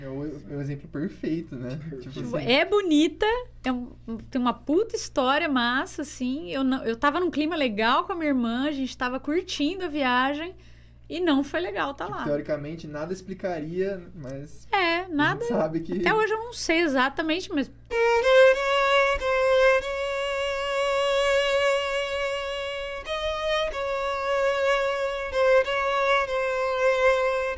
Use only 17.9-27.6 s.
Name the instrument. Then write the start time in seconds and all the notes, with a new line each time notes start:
violin
17.91 A#4
18.22 C5
18.53 C#5
19.19 C5
19.81 C#5
23.06 D#5
23.72 C#5
25.32 C5
25.64 C#5
26.27 C5